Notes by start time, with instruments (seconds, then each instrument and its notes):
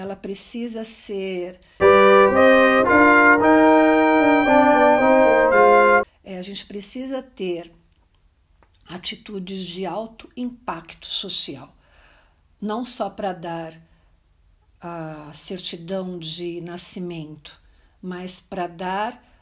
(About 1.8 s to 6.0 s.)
1.80 tuba G3, trombone G4, horn B4, trumpet D5
2.30 tuba C4, horn C5, trumpet D#5
2.84 tuba D4, trombone F4, horn A#4, trumpet F5
3.40 trombone D#4, tuba D#4, trumpet G5
4.19 tuba D4
4.44 tuba C4, trombone D4, horn D5
4.73 tuba B3
4.97 tuba C4, trombone D#4, horn C5
5.25 tuba A#3
5.50 tuba G#3, trombone F4, trumpet F5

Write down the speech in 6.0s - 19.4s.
é, a gente precisa ter atitudes de alto impacto social, não só para dar a certidão de nascimento, mas para dar